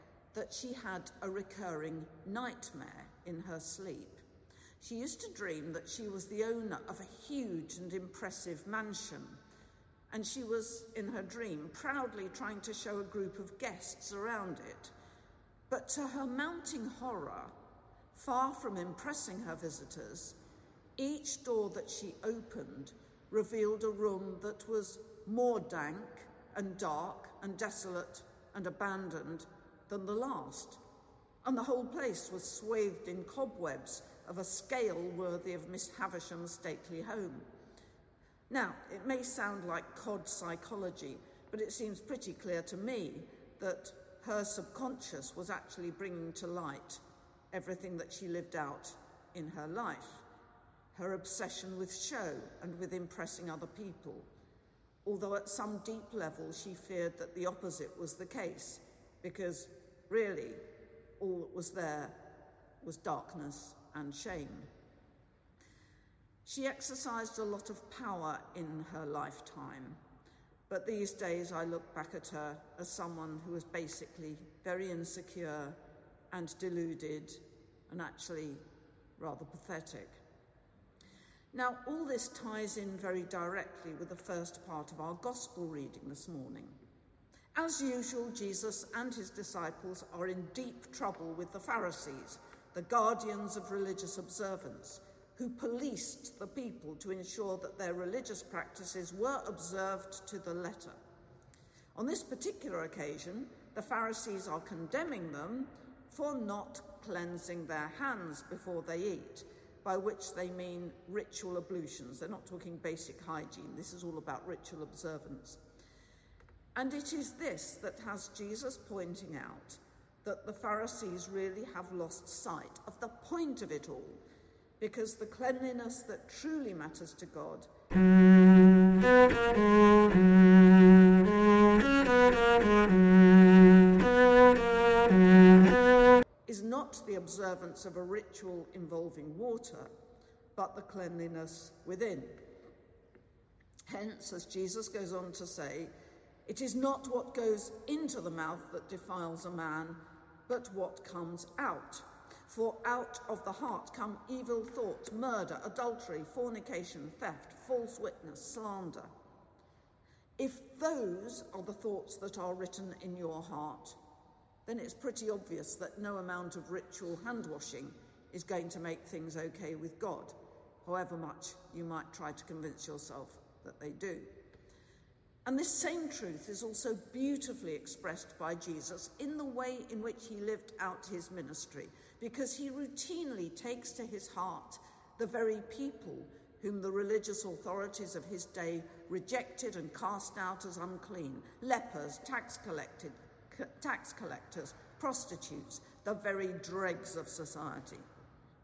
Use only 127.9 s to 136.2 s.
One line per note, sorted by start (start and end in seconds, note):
127.94 129.01 F#3
129.01 129.29 B3
129.32 129.54 A#3
129.54 130.10 G#3
130.13 131.24 F#3
131.24 131.80 G#3
131.81 132.05 C#4
132.05 132.32 B3
132.32 132.60 A#3
132.62 132.88 G#3
132.88 133.99 F#3
134.01 134.56 B3
134.56 135.09 A#3
135.09 135.65 F#3
135.70 136.23 B3